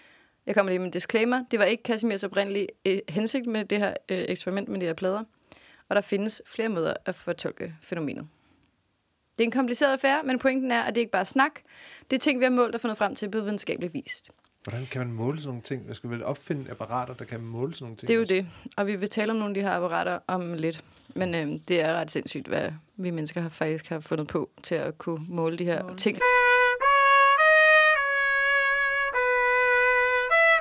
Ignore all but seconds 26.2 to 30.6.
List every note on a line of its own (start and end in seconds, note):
26.20 26.79 B4
26.80 27.37 C#5
27.37 27.95 D#5
27.95 29.13 C#5
29.13 30.30 B4
30.30 30.59 E5